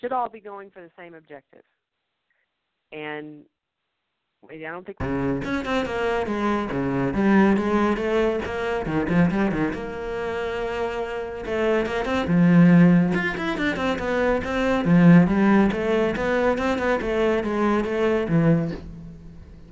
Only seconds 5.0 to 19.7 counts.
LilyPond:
\new Staff \with { instrumentName = "cello" } { \time 4/4 \tempo 4 = 140 cis4 cis'8 c'8 ais4 gis4 | cis4 g4 gis4 a4 | ais4 dis8 f8 g8 dis8 ais4~ | ais2. a4 |
ais8 c'8 f2 f'8 e'8 | d'8 c'8 b4 c'4 f4 | g4 a4 b4 c'8 b8 | a4 gis4 a4 e4 | }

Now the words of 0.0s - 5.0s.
should all be going for the same objective and i don't think